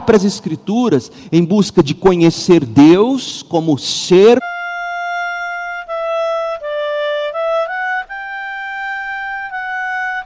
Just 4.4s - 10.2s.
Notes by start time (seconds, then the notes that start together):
4.40 F5
5.86 E5
6.60 D5
7.33 E5
7.67 F#5
8.08 G5
9.51 F#5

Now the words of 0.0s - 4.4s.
para as Escrituras em busca de conhecer Deus como ser,